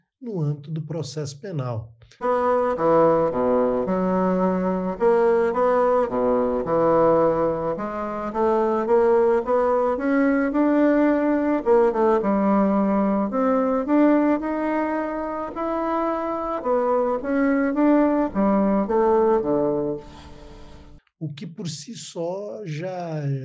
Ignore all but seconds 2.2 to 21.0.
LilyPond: \new Staff \with { instrumentName = "bassoon" } { \time 4/4 \tempo 4 = 108 b4 e4 b,4 fis4~ | fis4 ais4 b4 b,4 | e2 gis4 a4 | ais4 b4 cis'4 d'4~ |
d'4 ais8 a8 g2 | c'4 d'4 dis'2 | e'2 b4 cis'4 | d'4 g4 a4 d4 | }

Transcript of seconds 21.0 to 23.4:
o que por si só já,